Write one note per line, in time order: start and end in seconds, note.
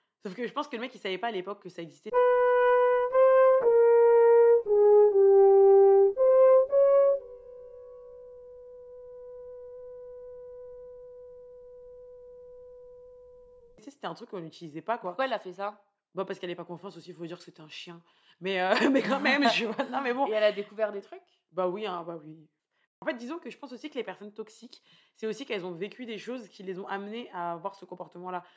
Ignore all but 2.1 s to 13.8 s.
2.12 3.11 B4
3.11 3.62 C5
3.62 4.64 A#4
4.65 5.11 G#4
5.11 6.12 G4
6.16 6.67 C5
6.69 7.19 C#5
7.19 13.78 B4